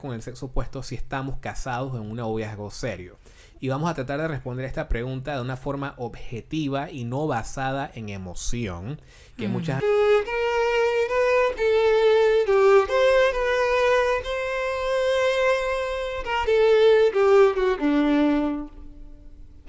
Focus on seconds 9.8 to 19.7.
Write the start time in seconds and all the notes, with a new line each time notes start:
9.80 G#4
10.25 A#4
11.08 B4
11.57 A4
12.46 G4
12.88 C5
13.32 B4
14.23 C5
16.24 A#4
16.46 A4
17.13 G4
17.56 F#4
17.79 D4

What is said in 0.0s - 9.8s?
con el sexo opuesto si estamos casados en un noviazgo serio. y vamos a tratar de responder esta pregunta de una forma objetiva y no basada en emoción, que muchas